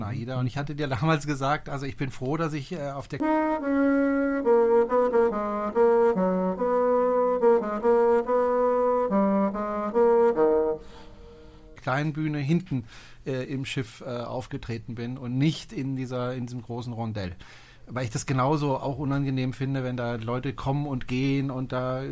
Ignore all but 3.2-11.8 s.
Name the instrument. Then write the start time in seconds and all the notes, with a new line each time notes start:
bassoon
3.20 D#4
3.60 C#4
4.43 A#3
4.88 B3
5.11 A#3
5.30 G#3
5.73 A#3
6.14 F#3
6.56 B3
7.40 A#3
7.60 G#3
7.81 A#3
8.25 B3
9.09 G3
9.52 G#3
9.92 A#3
10.34 D#3